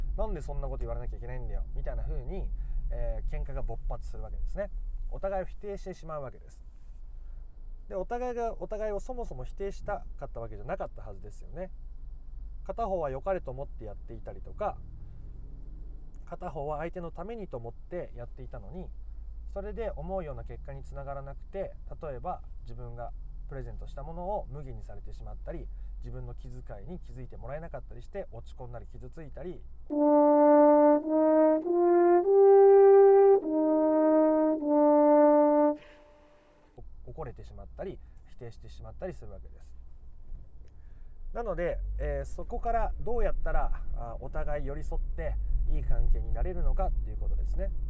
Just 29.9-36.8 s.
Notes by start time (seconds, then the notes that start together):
29.90 D4
31.01 D#4
31.64 F4
32.23 G4
33.42 D#4
34.60 D4